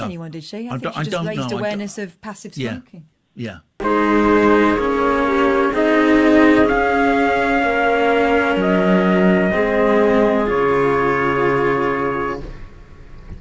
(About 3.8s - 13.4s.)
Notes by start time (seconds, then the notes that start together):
3.80 G#3 D#4 G#4 C5
4.74 A#3 C#4 C#5
5.26 G4
5.72 C4 D#4 G#4 D#5
6.64 C#4 F5
6.71 C#4
7.62 A#3 A#4
8.55 F#3 D#5
9.51 G#3 C4 G#4
10.45 C#3 F4 C#5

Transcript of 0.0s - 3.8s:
anyone, did she? I, I think don't- she I just don't raised know. Awareness of passive smoking. Yeah,